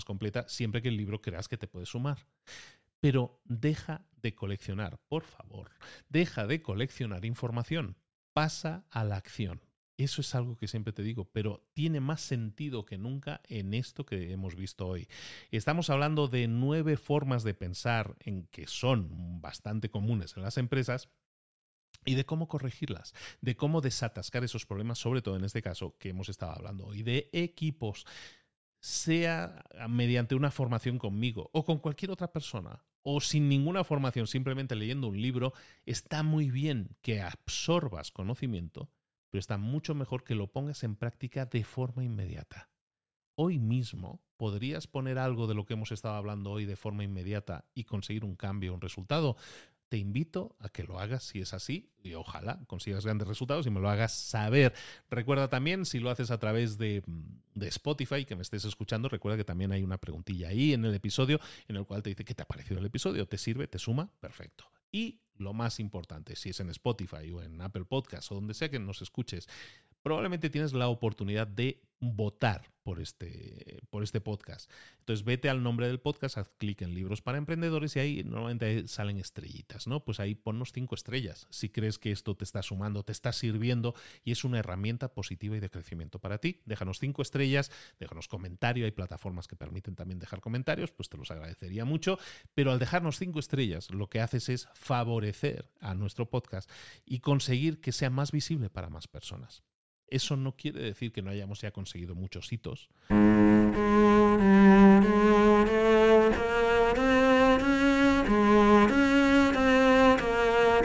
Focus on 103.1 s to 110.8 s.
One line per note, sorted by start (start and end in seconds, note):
103.10 103.73 G#2
103.74 104.39 G#3
104.39 105.02 G3
105.02 105.66 G#3
105.66 106.31 A3
106.36 106.96 A#3
106.96 107.60 C4
107.60 108.24 C#4
108.27 108.89 G#3
108.89 109.53 C#4
109.53 110.18 C4
110.19 110.83 A#3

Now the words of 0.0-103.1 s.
completa, siempre que el libro creas que te puede sumar. Pero deja de coleccionar, por favor, deja de coleccionar información. Pasa a la acción. Eso es algo que siempre te digo, pero tiene más sentido que nunca en esto que hemos visto hoy. Estamos hablando de nueve formas de pensar en que son bastante comunes en las empresas y de cómo corregirlas, de cómo desatascar esos problemas, sobre todo en este caso que hemos estado hablando hoy, de equipos, sea mediante una formación conmigo o con cualquier otra persona o sin ninguna formación, simplemente leyendo un libro, está muy bien que absorbas conocimiento pero está mucho mejor que lo pongas en práctica de forma inmediata. Hoy mismo podrías poner algo de lo que hemos estado hablando hoy de forma inmediata y conseguir un cambio, un resultado. Te invito a que lo hagas si es así y ojalá consigas grandes resultados y me lo hagas saber. Recuerda también, si lo haces a través de, de, Spotify, que me estés escuchando, recuerda que también hay una preguntilla ahí en el episodio en el cual te dice qué te ha parecido el episodio. ¿Te sirve? ¿Te suma? Perfecto. Y lo más importante, si es en Spotify o en Apple Podcasts o donde sea que nos escuches, probablemente tienes la oportunidad de votar por este, por este podcast. Entonces vete al nombre del podcast, haz clic en libros para emprendedores y ahí normalmente salen estrellitas, ¿no? Pues ahí ponnos cinco estrellas si crees que esto te está sumando, te está sirviendo y es una herramienta positiva y de crecimiento para ti. Déjanos cinco estrellas, déjanos comentario, hay plataformas que permiten también dejar comentarios, pues te los agradecería mucho, pero al dejarnos cinco estrellas lo que haces es favorecer a nuestro podcast y conseguir que sea más visible para más personas. Eso no quiere decir que no hayamos ya conseguido muchos hitos,